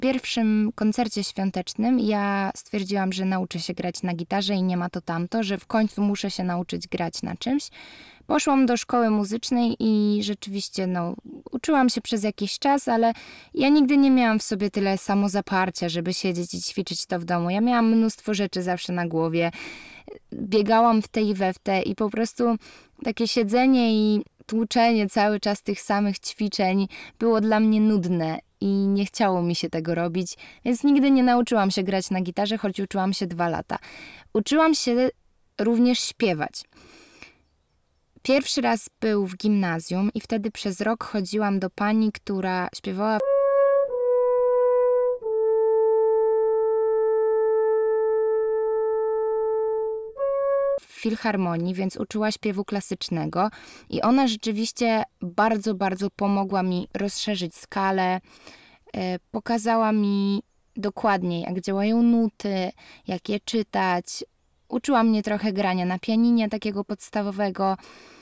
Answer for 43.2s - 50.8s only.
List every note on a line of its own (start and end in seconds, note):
43.20 43.86 C#5
43.88 45.20 B4
45.21 50.16 A4
50.16 50.78 C#5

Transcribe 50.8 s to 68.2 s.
w filharmonii, więc uczyła śpiewu klasycznego i ona rzeczywiście bardzo, bardzo pomogła mi rozszerzyć skalę, e, pokazała mi dokładniej, jak działają nuty, jak je czytać. Uczyła mnie trochę grania na pianinie takiego podstawowego.